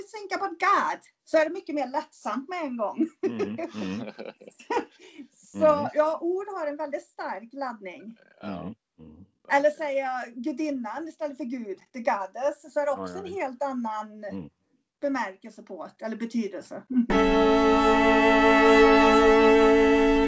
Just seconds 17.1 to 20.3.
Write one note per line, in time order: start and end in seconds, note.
17.10 20.27 A3
17.10 20.27 C#4
17.10 20.27 A4
17.10 20.27 E5